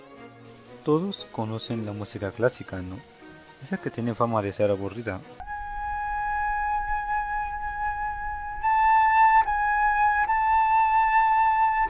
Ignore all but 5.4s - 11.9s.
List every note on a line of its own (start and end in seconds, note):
5.40 8.62 G#5
8.62 9.43 A5
9.45 10.26 G#5
10.26 11.89 A5